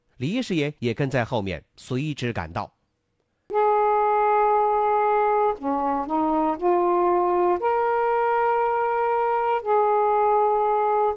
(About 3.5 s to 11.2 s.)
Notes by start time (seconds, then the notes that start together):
3.50 G#4
5.58 C#4
6.06 D#4
6.57 F4
7.59 A#4
9.61 G#4